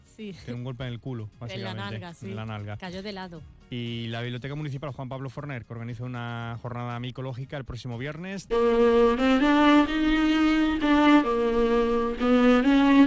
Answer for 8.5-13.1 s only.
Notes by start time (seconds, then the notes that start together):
8.51 A#3
9.18 C4
9.40 D4
9.87 D#4
10.81 D4
11.24 A#3
12.20 B3
12.63 C#4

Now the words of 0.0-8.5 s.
Sí. Tiene un golpe en el culo, En básicamente. la nalga, sí. En la nalga. Cayó de lado. Y la Biblioteca Municipal Juan Pablo Forner, que organiza una jornada micológica el próximo viernes